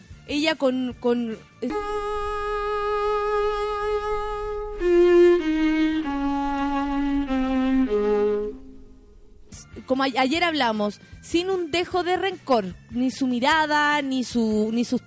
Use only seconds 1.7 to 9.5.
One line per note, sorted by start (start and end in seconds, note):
1.70 4.79 G#4
4.80 5.39 F4
5.39 6.01 D#4
6.04 7.26 C#4
7.26 7.87 C4
7.87 8.48 G#3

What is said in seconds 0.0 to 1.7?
ella con, con